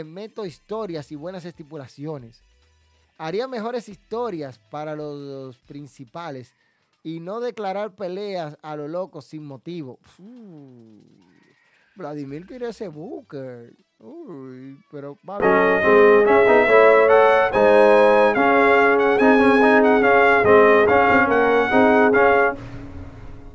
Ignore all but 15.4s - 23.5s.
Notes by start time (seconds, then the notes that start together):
15.40 F#3 C#4 A4 D#5
15.82 G#3 C4 G#4
16.24 C#4 E5
16.47 B3 D#4
16.66 A3 E4 C#5
17.08 A4 F#5
17.51 G#3 D#4 C5 G#5
18.34 C#4 G#4 F5
18.98 F#5
19.18 C4 D#4 G#5
19.38 C#4
19.62 D#4
19.83 F#5
20.01 C#4 F5
20.43 G#3 C4 D#5
20.87 C#4 F5
21.09 C4
21.26 A#3 A#4 F#5
21.70 C4 D#4 G#4
22.12 C#4 F5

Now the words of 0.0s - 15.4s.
meto historias y buenas estipulaciones haría mejores historias para los, principales y no declarar peleas a lo loco sin motivo. Vladimir quiere ese Booker. Pero va